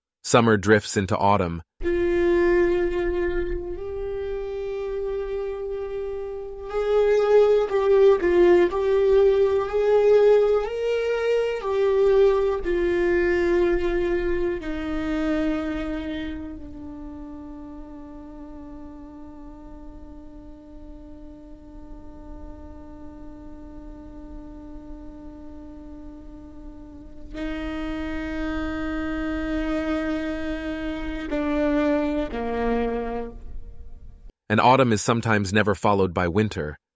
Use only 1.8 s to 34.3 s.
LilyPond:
\new Staff \with { instrumentName = "viola" } { \time 4/4 \tempo 4 = 61 f'2 g'2~ | g'4 gis'4 g'8 f'8 g'4 | gis'4 ais'4 g'4 f'4~ | f'4 dis'2 d'4~ |
d'1~ | d'1~ | d'2 dis'2~ | dis'2 d'4 ais4 | }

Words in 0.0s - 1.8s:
Summer drifts into autumn,